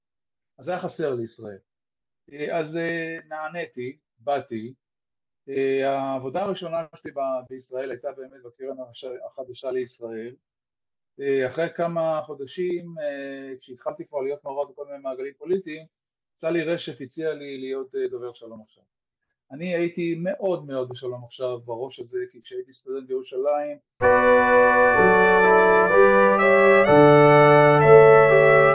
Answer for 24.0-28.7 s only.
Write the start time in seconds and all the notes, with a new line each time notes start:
24.01 B3 F#4 B4 D5
24.94 F#3 A4
25.43 E4
25.89 G3 G4 B4
26.37 C#5 E5
26.85 D3 A4 D5 F#5
27.80 A3 C#5 E5
28.29 G4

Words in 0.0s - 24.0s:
אז היה חסר לישראל. אז אה, נעניתי, באתי, העבודה הראשונה שלי בישראל הייתה באמת בקרן החדשה לישראל. אה, אחרי כמה חודשים, אה, כשהתחלתי כבר להיות מעורב בכל מיני מעגלים פוליטיים, סלי רשף הציע לי להיות דובר שלום עכשיו. אני הייתי מאוד מאוד בשלום עכשיו בראש הזה, כי כשהייתי סטודנט בירושלים,